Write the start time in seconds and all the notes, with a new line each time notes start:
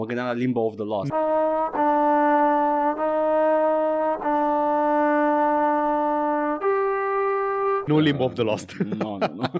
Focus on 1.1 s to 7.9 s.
1.10 D#4
1.76 D4
2.96 D#4
4.22 D4
6.61 G4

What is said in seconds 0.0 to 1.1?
Mă gândeam la Limbo of the Lost.